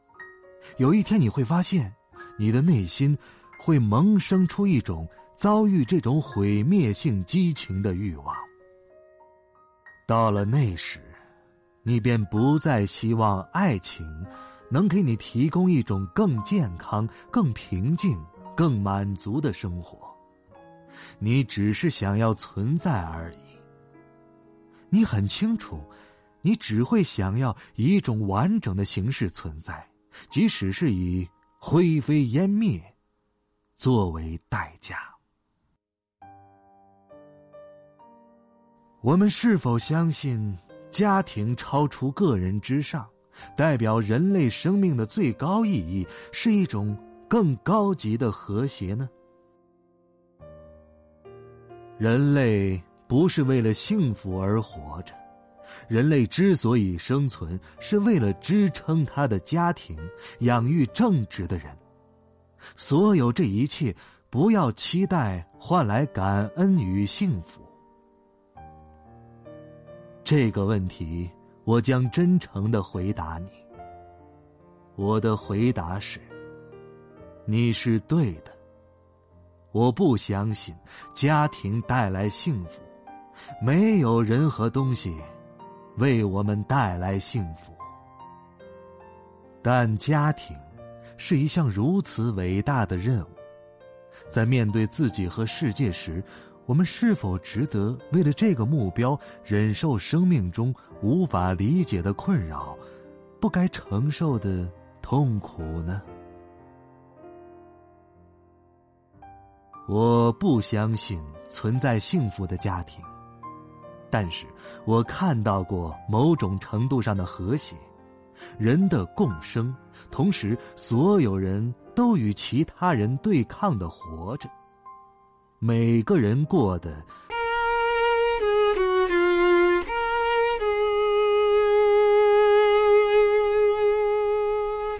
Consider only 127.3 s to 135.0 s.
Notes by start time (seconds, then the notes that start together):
127.30 A#4
128.39 G#4
128.76 F#4
129.09 F4
129.87 A#4
130.59 G#4